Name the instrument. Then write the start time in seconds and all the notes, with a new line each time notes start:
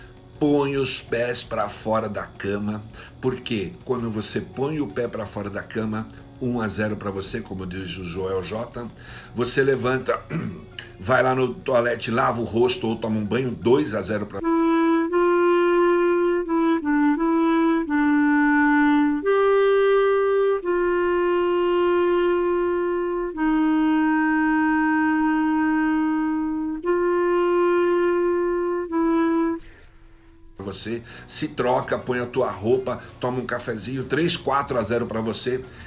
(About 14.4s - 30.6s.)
clarinet
14.40 E4
15.09 F4
16.44 E4
16.81 D4
17.16 E4
17.85 D4
19.22 G4
20.62 F4
23.33 D#4
26.83 F4
28.88 E4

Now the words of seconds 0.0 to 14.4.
põe os pés para fora da cama, porque quando você põe o pé para fora da cama, 1 a 0 para você, como diz o Joel J. Você levanta, vai lá no toalete, lava o rosto ou toma um banho, 2 a 0 para